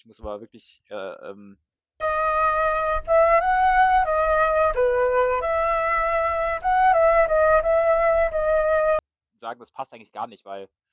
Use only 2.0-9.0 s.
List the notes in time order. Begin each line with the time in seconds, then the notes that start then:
2.00 D#5
3.07 E5
3.40 F#5
4.05 D#5
4.75 B4
5.41 E5
6.62 F#5
6.93 E5
7.27 D#5
7.62 E5
8.31 D#5